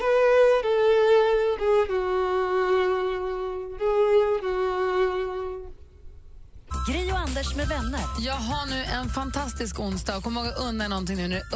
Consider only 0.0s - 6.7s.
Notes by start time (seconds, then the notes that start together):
0.00 B4
0.62 A4
1.58 G#4
1.88 F#4
3.78 G#4
4.41 F#4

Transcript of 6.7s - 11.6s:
Gri och Anders med vänner. Jag har nu en fantastisk onsdag och kom ihåg att unna någonting nu när det